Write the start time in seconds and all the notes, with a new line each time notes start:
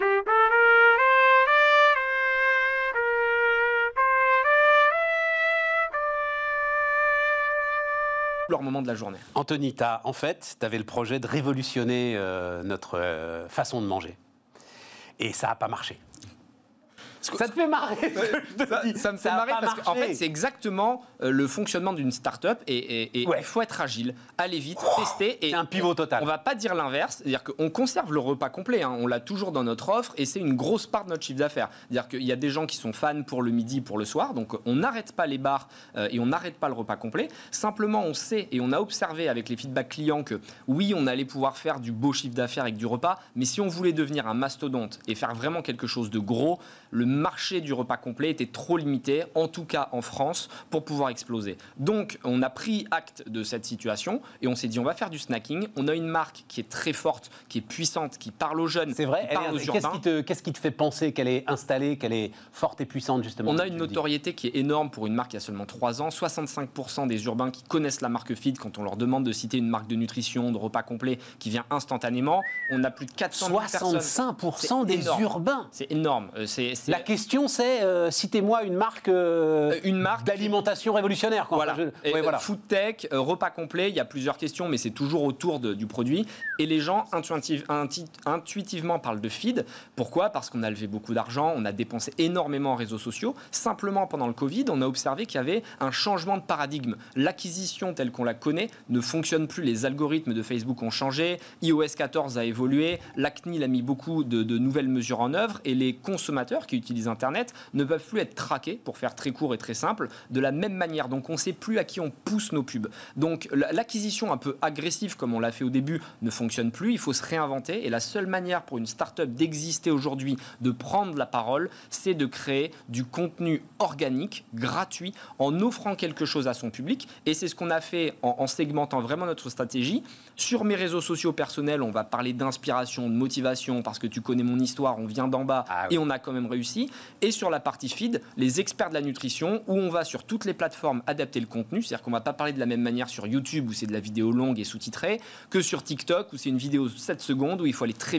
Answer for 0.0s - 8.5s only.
0.00 G4
0.27 A4
0.49 A#4
0.97 C5
1.46 D5
1.95 C5
2.94 A#4
3.96 C5
4.44 D5
4.91 E5
5.92 D5